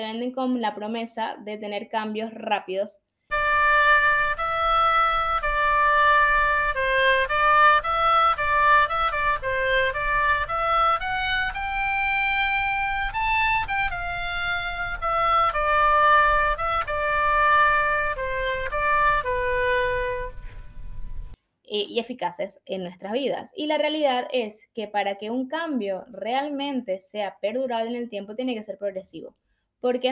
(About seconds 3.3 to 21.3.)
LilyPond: \new Staff \with { instrumentName = "oboe" } { \time 4/4 \tempo 4 = 113 d''2 e''2 | d''2~ d''8 c''4 d''8~ | d''8 e''4 d''4 e''8 d''8 c''8~ | c''8 d''4 e''4 fis''4 g''8~ |
g''2~ g''8 a''4 g''8 | f''2 e''4 d''4~ | d''4 e''8 d''2~ d''8 | c''4 d''4 b'2 | }